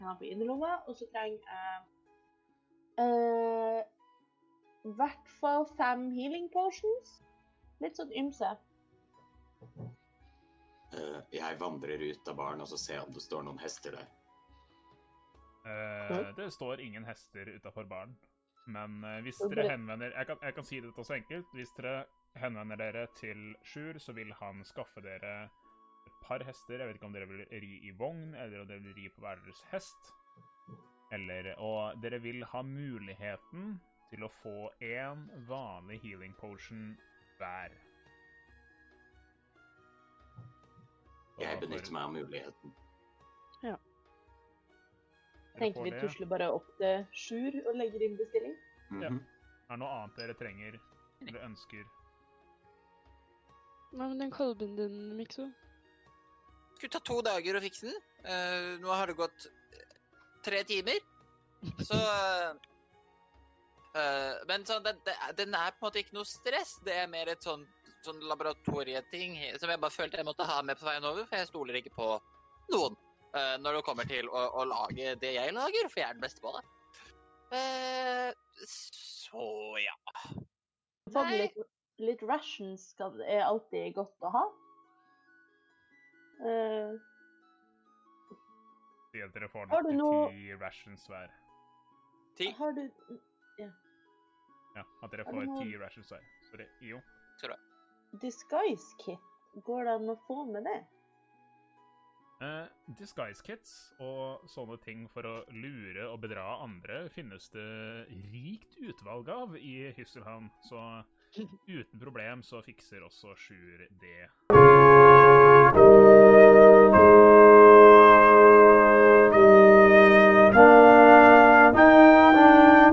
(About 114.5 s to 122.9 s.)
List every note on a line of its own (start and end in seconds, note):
114.50 115.74 C#3
114.50 115.73 F4
114.50 115.70 G#4
114.50 115.72 C#5
115.73 116.94 G3
115.73 120.53 D#4
115.73 116.94 A#4
115.73 116.92 D#5
116.92 119.33 G#3
116.92 119.34 G#4
116.92 119.31 C5
119.31 120.53 G3
119.31 122.93 A#4
119.31 120.51 D#5
120.52 121.73 A#3
120.52 121.73 D4
120.52 121.72 F5
121.73 122.33 D#4
121.73 122.93 D#4
121.73 122.93 G5
122.33 122.93 D4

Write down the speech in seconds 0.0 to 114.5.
kan ha på innerlomma. Og så trenger jeg uh, i hvert fall fem healing potions. Litt sånn ymse. Uh, Jeg vandrer ut av baren og så ser jeg om det står noen hester der. Eh, det står ingen hester utafor baren. Men eh, hvis dere henvender jeg kan, jeg kan si dette så enkelt. Hvis dere henvender dere til Sjur, så vil han skaffe dere et par hester. Jeg vet ikke om dere vil ri i vogn, eller om dere vil ri på hver deres hest. Eller Og dere vil ha muligheten til å få én vanlig healing potion hver. Jeg benytter meg av muligheten. dere Tenker vi tusler bare opp til Sjur og legger inn bestilling. Ja. Mhm. Er det noe annet dere trenger eller ønsker? Hva med den kolben din, Mikso? Skulle ta to dager å fikse den. Uh, nå har det gått eh, tre timer. Så uh, eh, Men sånn, den, den er på en måte ikke noe stress. Det er mer et sånn, sånn laboratorieting som jeg bare følte jeg måtte ha med på veien over, for jeg stoler ikke på noen eh, når det kommer til å, å lage det jeg lager, for jeg er den beste på det. Uh, så ja. Sånn Nei. litt, litt rations skal, er alltid godt å ha. Uh, Si at dere får Har du 90 noe- rations hver. Ti. har du Ja, at dere får ti noe- 10 rations hver. Så det, jo. disguise kit? Går det an å få med det? Eh, disguise kits og sånne ting for å lure og bedra andre finnes det rikt utvalg av i Hysselhavn, så uten problem så fikser også Sjur det